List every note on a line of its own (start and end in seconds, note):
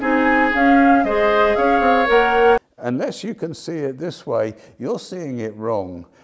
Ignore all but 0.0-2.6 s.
0.00 0.52 C4
0.00 0.52 D#4
0.00 1.03 G#4
0.00 0.54 G#5
0.53 1.05 C#4
0.53 1.03 C#4
0.53 1.04 F5
1.03 1.55 G#3
1.03 2.05 G#4
1.03 1.56 C5
1.03 1.55 D#5
1.55 1.80 C#4
1.55 2.58 C#5
1.55 2.07 F5
1.80 2.06 C4
2.05 2.58 A#3
2.05 2.57 A#4
2.05 2.58 F#5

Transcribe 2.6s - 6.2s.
Unless you can see it this way, you're seeing it wrong.